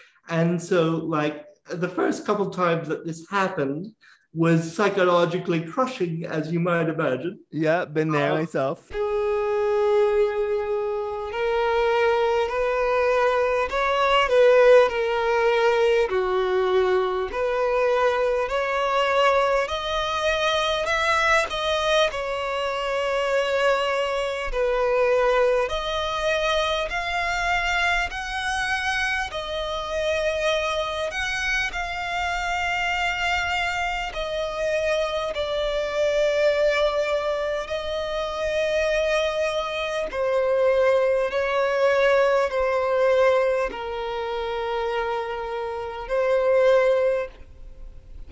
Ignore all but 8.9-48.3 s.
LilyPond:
\new Staff \with { instrumentName = "violin" } { \time 4/4 \tempo 4 = 50 gis'2 ais'4 b'4 | cis''8 b'8 ais'4 fis'4 b'4 | cis''4 dis''4 e''8 dis''8 cis''4~ | cis''4 b'4 dis''4 f''4 |
fis''4 dis''4. fis''8 f''4~ | f''4 dis''4 d''2 | dis''2 c''4 cis''4 | c''4 ais'2 c''4 | }